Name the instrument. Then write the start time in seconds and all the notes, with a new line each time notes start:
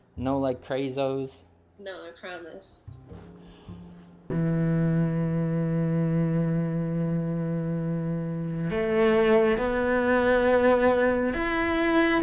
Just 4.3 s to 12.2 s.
cello
4.30 E3
8.70 A3
9.57 B3
11.33 E4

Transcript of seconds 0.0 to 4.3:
No like crazos. No, I promise.